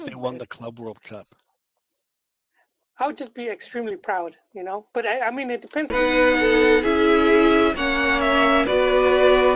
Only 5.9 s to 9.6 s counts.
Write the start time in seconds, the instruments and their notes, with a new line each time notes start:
5.90 cello B3, viola D#4, violin B4 F#5
6.40 violin A4
6.81 cello C#4, viola E4, violin G#4 E5
7.74 cello A#3, viola C#4, violin C#5 F#5
8.20 violin E5
8.65 cello B3, viola F#4, violin B4 D5